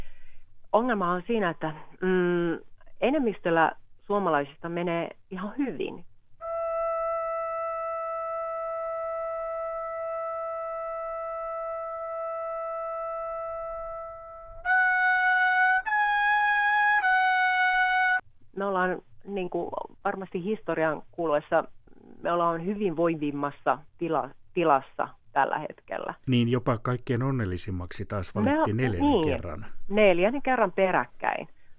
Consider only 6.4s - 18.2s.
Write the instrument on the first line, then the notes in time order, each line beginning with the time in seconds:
trumpet
6.40 E5
14.64 F#5
15.85 G#5
17.01 F#5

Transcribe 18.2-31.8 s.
Me ollaan niin kuin varmasti historian kuluessa me ollaan hyvin voivimmassa tila, tilassa tällä hetkellä. Niin jopa kaikkein onnellisimmaksi taas valittiin neljännen niin, kerran. Neljännen kerran peräkkäin.